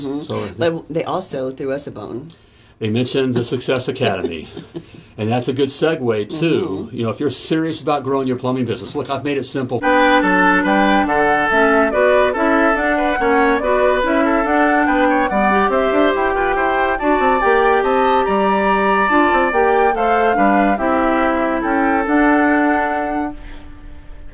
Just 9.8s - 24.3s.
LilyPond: <<
  \new Staff \with { instrumentName = "flute" } { \time 4/4 \tempo 4 = 142 g''4 a''4 g''4 fis''4 | e''4 d''4 e''4 fis''4~ | fis''4 d''4 e''4 fis''4 | g''4 fis''4 e''4 g''4~ |
g''4 a''4 g''4 a''4 | ais''2 a''4 g''4 | f''2 e''2 | g''4 fis''2. | }
  \new Staff \with { instrumentName = "oboe" } { \time 4/4 b'4 a'4 b'4 a'4~ | a'4 b'4 a'4. b'8 | cis''4 b'4. a'4. | b'8 cis''8 d''4 c''4. b'8 |
c''4 d''2 dis''4 | d''1 | c''4 b'4 g'2 | a'1 | }
  \new Staff \with { instrumentName = "clarinet" } { \time 4/4 d'1 | cis'4 fis'4 e'4 d'4 | cis'4 fis'4 e'4 d'4~ | d'4 b8 g'2~ g'8~ |
g'4 fis'4 g'2~ | g'2 f'4 g'4 | a'4 d'4 e'2~ | e'4 d'2. | }
  \new Staff \with { instrumentName = "bassoon" } { \time 4/4 b4 fis4 g4 d4 | a4 b4 cis'4 d'4 | ais4 b4 cis'4 d'4 | b4 g4 c'8 d'8 e'8 f'8 |
e'4 d'8 c'8 ais4 c'4 | g2 d'8 c'8 ais4 | a4 g4 c'2 | cis'4 d'2. | }
>>